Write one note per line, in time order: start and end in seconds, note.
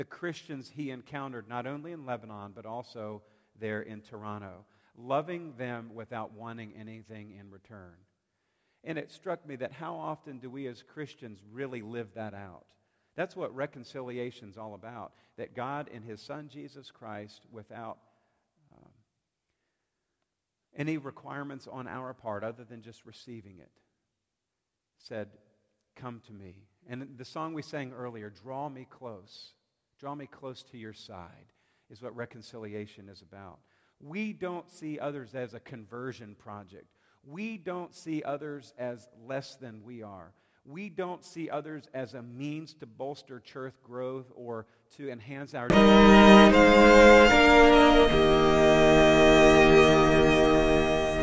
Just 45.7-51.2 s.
45.70 46.51 G3
45.70 47.28 D#4
45.70 46.50 A#4
45.70 46.51 D#5
46.50 47.30 G#3
46.50 47.29 C5
46.50 47.71 F5
47.28 48.10 A#3
47.28 48.07 D4
47.28 48.08 A#4
47.73 51.22 D#5
48.08 51.22 D#3
48.08 51.22 A#3
48.08 51.22 G4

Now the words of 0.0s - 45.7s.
Christians he encountered, not only in Lebanon, but also there in Toronto loving them without wanting anything in return. And it struck me that how often do we as Christians really live that out? That's what reconciliation is all about. That God in His Son Jesus Christ, without um, any requirements on our part other than just receiving it, said, Come to me. And the song we sang earlier, Draw Me Close, Draw Me Close to Your Side, is what reconciliation is about. We don't see others as a conversion project. We don't see others as less than we are. We don't see others as a means to bolster church growth or to enhance our